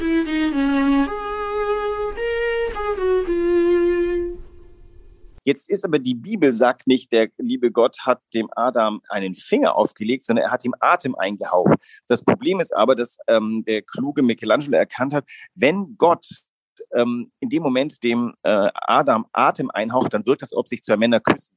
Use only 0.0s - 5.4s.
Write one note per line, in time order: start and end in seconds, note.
0.00 0.26 E4
0.26 0.52 D#4
0.52 1.06 C#4
1.06 2.15 G#4
2.16 2.71 A#4
2.74 2.97 G#4
2.97 3.25 F#4
3.27 4.36 F4